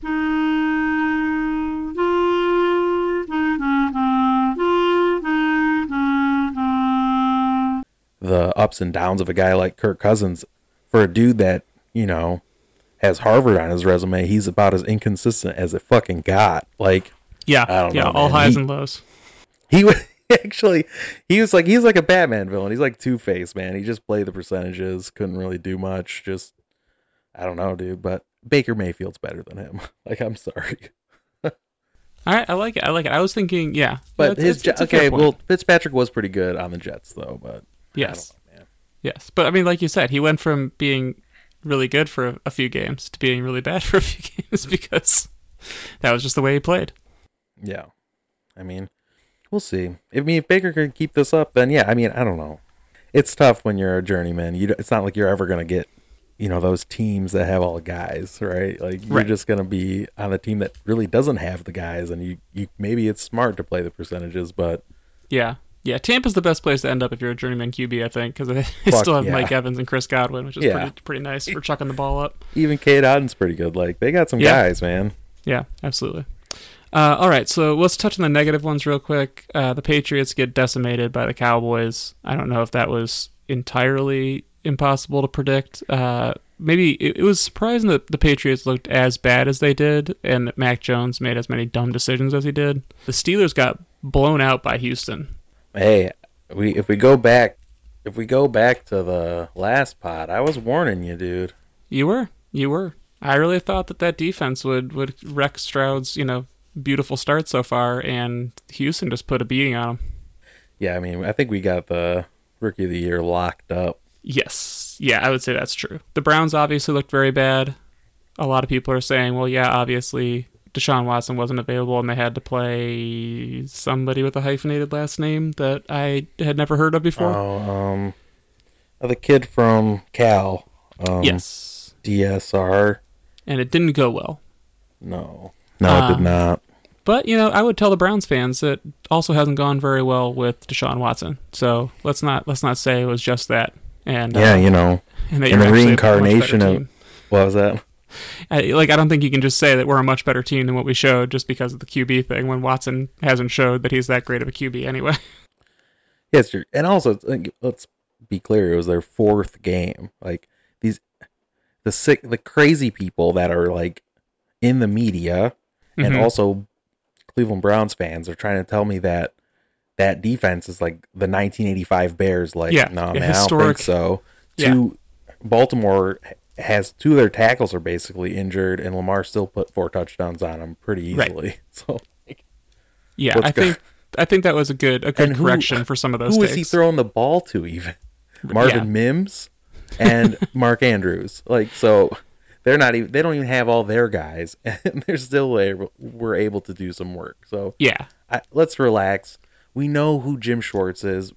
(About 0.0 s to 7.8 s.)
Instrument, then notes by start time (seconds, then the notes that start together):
clarinet
0.02 D#4
1.94 F4
3.27 D#4
3.58 C#4
3.91 C4
4.56 F4
5.21 D#4
5.87 C#4
6.53 C4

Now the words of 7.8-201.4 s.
the ups and downs of a guy like Kirk Cousins, for a dude that, you know, has Harvard on his resume, he's about as inconsistent as it fucking got. Like, Yeah, I don't yeah, know, all man. highs He- and lows. he was actually he was like he's like a Batman villain. He's like Two Face, man. He just played the percentages, couldn't really do much. Just I don't know, dude. But Baker Mayfield's better than him. Like I'm sorry, right, I like it. I like it. I was thinking, yeah, but It's- his it's- it's okay. Well, Fitzpatrick was pretty good on the Jets though. But yes, I know, yes, but I mean, like you said, he went from being really good for a, a few games to being really bad for a few games because that was just the way he played. Yeah, I mean, we'll see. If I mean if Baker can keep this up, then yeah. I mean, I don't know. It's tough when you're a journeyman. You, it's not like you're ever gonna get, you know, those teams that have all the guys, right? Like you're Right. just gonna be on a team that really doesn't have the guys, and you, you maybe it's smart to play the percentages, but Yeah, yeah. Tampa's the best place to end up if you're a journeyman QB, I think, because they, they Fuck still have yeah. Mike Evans and Chris Godwin, which is Yeah. pretty pretty nice for chucking the ball up. even Cade Otton's pretty good. Like they got some Yeah. guys, man. Yeah, absolutely. Uh, all right, so let's touch on the negative ones real quick. Uh, the Patriots get decimated by the Cowboys. I don't know if that was entirely impossible to predict. Uh, maybe it, it was surprising that the Patriots looked as bad as they did, and that Mac Jones made as many dumb decisions as he did. The Steelers got blown out by Houston. Hey, we if we go back, if we go back to the last pod, I was warning you, dude. You were, you were. I really thought that that defense would would wreck Stroud's, you know, beautiful start so far, and Houston just put a beating on him. Yeah, I mean, I think we got the rookie of the year locked up. Yes. Yeah, I would say that's true. The Browns obviously looked very bad. A lot of people are saying, well, yeah, obviously Deshaun Watson wasn't available and they had to play somebody with a hyphenated last name that I had never heard of before. Oh, um, the kid from Cal. Um, yes. DSR. And it didn't go well. No, no, it Um, did not. But, you know, I would tell the Browns fans that also hasn't gone very well with Deshaun Watson. So let's not let's not say it was just that. And Yeah, uh, you know, and and the actually a much better reincarnation of what was that? I, like I don't think you can just say that we're a much better team than what we showed just because of the QB thing when Watson hasn't showed that he's that great of a QB anyway. Yes, you're, and also let's be clear, it was their fourth game. Like these, the sick, the crazy people that are like in the media, and Mhm. also Cleveland Browns fans are trying to tell me that that defense is like the 1985 Bears. Like, Yeah, no, a man, I don't think so. Yeah. Two, Baltimore has two of their tackles are basically injured, and Lamar still put four touchdowns on them pretty Right. easily. So, Yeah, I go- think I think that was a good a good And who- correction for some of those Who who is he throwing the ball to even? Marvin Yeah. Mims and Mark Andrews. Like so they're not even they don't even have all their guys and they're still able we're able to do some work. So yeah, I, let's relax. We know who Jim Schwartz is.